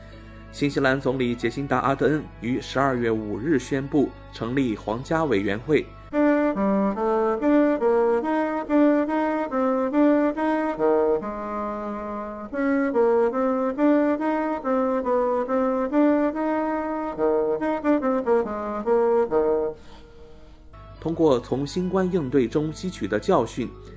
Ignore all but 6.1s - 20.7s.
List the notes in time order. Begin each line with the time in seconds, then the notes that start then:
6.12 D4
6.54 G3
6.94 A3
7.40 D4
7.79 A#3
8.22 D#4
8.68 D4
9.07 D#4
9.50 C4
9.91 D4
10.35 D#4
10.77 D#3
11.20 G#3
12.52 C#4
12.92 A#3
13.31 C4
13.76 D4
14.18 D#4
14.63 C4
15.03 B3
15.47 C4
15.90 D4
16.33 D#4
17.16 D#3
17.59 D#4
17.83 D4
18.00 C4
18.25 A#3
18.44 G#3
18.84 A#3
19.29 D#3